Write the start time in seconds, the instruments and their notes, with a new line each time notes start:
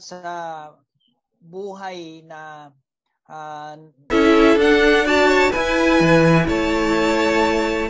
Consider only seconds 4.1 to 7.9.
4.10 cello C#4, viola E4, violin A4 E5
4.55 cello D4, viola D4, violin F#5
5.04 viola F#4, violin D5 A5
5.28 violin C#5
5.50 viola E4, cello E4, violin B4 G#5
6.00 cello E3
6.47 cello A3, violin C#5 A5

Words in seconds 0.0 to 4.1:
sa buhay na ah,